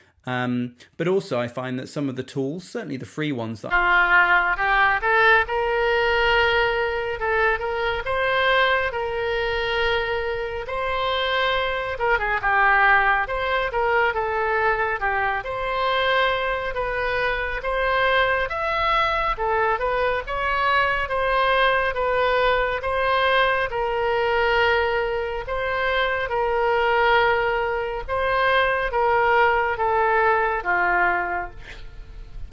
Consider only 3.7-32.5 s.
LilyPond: \new Staff \with { instrumentName = "oboe" } { \time 4/4 \tempo 4 = 69 f'4 g'8 a'8 ais'2 | a'8 ais'8 c''4 ais'2 | c''4. ais'16 gis'16 g'4 c''8 ais'8 | a'4 g'8 c''4. b'4 |
c''4 e''4 a'8 b'8 cis''4 | c''4 b'4 c''4 ais'4~ | ais'4 c''4 ais'2 | c''4 ais'4 a'4 f'4 | }